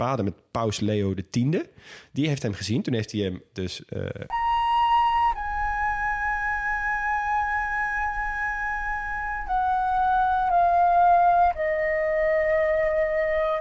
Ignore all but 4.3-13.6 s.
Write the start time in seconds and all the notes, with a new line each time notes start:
4.30 A#5
5.34 G#5
9.47 F#5
10.50 F5
11.54 D#5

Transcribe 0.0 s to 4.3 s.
paden met paus Leo X. Die heeft hem gezien. Toen heeft hij hem dus eh,